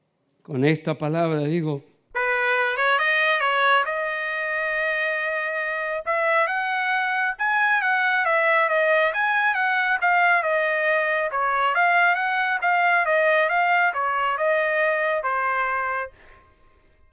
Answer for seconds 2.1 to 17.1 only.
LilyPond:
\new Staff \with { instrumentName = "trumpet" } { \time 4/4 \tempo 4 = 137 b'4. cis''8 dis''4 cis''4 | dis''1~ | dis''4 e''4 fis''2 | gis''4 fis''4 e''4 dis''4 |
gis''4 fis''4 f''4 dis''4~ | dis''4 cis''4 f''4 fis''4 | f''4 dis''4 f''4 cis''4 | dis''2 c''2 | }